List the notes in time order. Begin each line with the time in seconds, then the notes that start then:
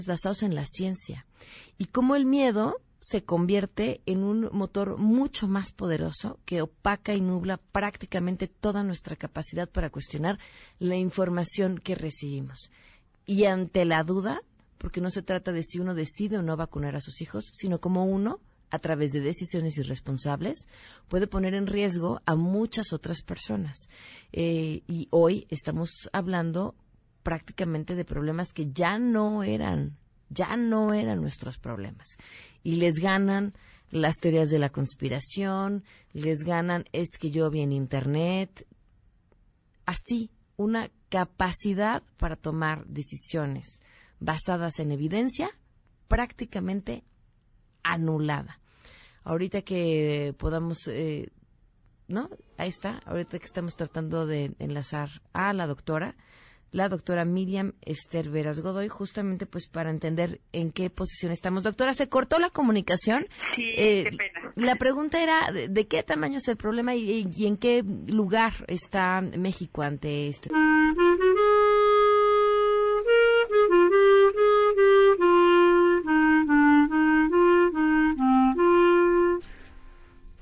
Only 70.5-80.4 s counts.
70.50 D#4
70.95 F4
71.17 F#4
71.34 G#4
73.04 A#4
73.49 G#4
73.68 F4
73.89 G4
74.33 G#4
74.74 G4
75.17 F4
76.03 D#4
76.45 D4
76.87 D#4
77.29 F4
77.71 D#4
78.15 C4
78.55 F4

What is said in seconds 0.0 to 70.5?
basadas en la ciencia y cómo el miedo se convierte en un motor mucho más poderoso que opaca y nubla prácticamente toda nuestra capacidad para cuestionar la información que recibimos. Y ante la duda, porque no se trata de si uno decide o no vacunar a sus hijos, sino como uno, a través de decisiones irresponsables, puede poner en riesgo a muchas otras personas. Eh, y hoy estamos hablando prácticamente de problemas que ya no eran, ya no eran nuestros problemas. Y les ganan las teorías de la conspiración, les ganan es que yo vi en Internet. Así, una capacidad para tomar decisiones basadas en evidencia prácticamente anulada. Ahorita que podamos, eh, ¿no? Ahí está, ahorita que estamos tratando de enlazar a la doctora, la doctora Miriam Esther Veras Godoy, justamente pues para entender en qué posición estamos. Doctora, ¿se cortó la comunicación? Sí, eh, qué pena. La pregunta era de, qué tamaño es el problema y en qué lugar está México ante este